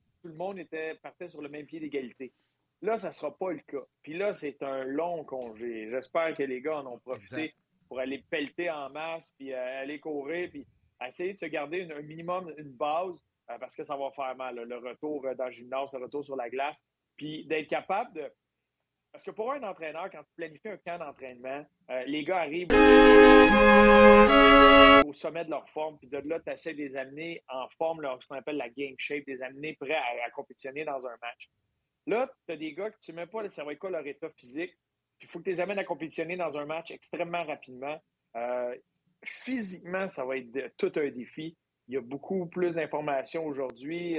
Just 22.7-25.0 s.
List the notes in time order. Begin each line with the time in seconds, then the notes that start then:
22.70 C4 D#4 G#4 G#5
23.49 G#3 G#4 C5
24.26 C#4 C#5 E5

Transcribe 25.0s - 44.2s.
au sommet de leur forme, puis de là, tu essaies de les amener en forme, leur, ce qu'on appelle la game shape, de les amener prêts à, à compétitionner dans un match. Là, tu as des gars que tu ne même pas ça va être quoi leur état physique? Il faut que tu les amènes à compétitionner dans un match extrêmement rapidement. Euh, physiquement, ça va être tout un défi. Il y a beaucoup plus d'informations aujourd'hui.